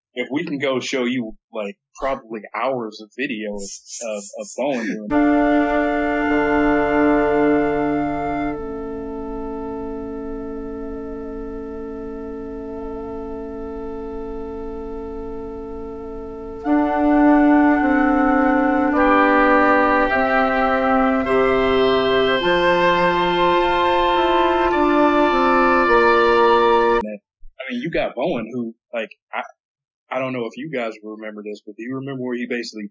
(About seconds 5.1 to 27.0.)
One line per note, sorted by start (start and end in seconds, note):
5.10 6.24 D4
5.10 8.54 D4
5.10 18.95 A4
5.10 8.54 F5
6.29 8.56 D3
8.54 16.63 A3
8.54 16.62 C#4
8.54 16.61 E5
16.63 17.79 D4
16.63 20.10 D4
16.63 18.92 F#5
17.80 18.92 C4
18.92 20.08 B3
18.92 21.24 G4
18.92 20.07 D5
20.08 21.25 C4
20.08 22.39 E5
21.24 22.41 C3
21.24 22.39 G4
21.24 24.71 C5
22.39 23.56 F3
22.39 27.01 F4
22.39 25.86 A5
23.56 24.14 F4
24.15 24.72 E4
24.71 25.31 D4
24.71 27.01 D5
25.31 25.87 C4
25.87 27.01 A#3
25.87 27.01 A#5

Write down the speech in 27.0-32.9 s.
that, I mean, you got Bowen who, like, I, I don't know if you guys remember this, but do you remember where he basically